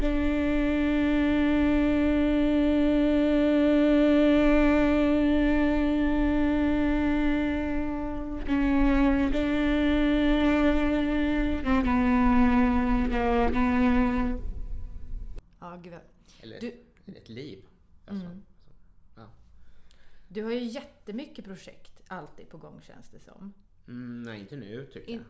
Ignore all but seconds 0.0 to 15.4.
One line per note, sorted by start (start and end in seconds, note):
0.00 8.45 D4
8.47 9.31 C#4
9.32 11.64 D4
11.64 11.84 C4
11.84 13.10 B3
13.10 13.52 A#3
13.53 14.37 B3